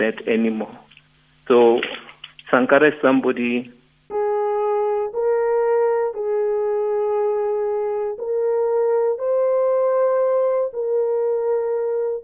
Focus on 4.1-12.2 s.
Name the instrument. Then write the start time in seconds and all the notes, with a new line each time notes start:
horn
4.10 G#4
5.14 A#4
6.13 G#4
8.18 A#4
9.18 C5
10.73 A#4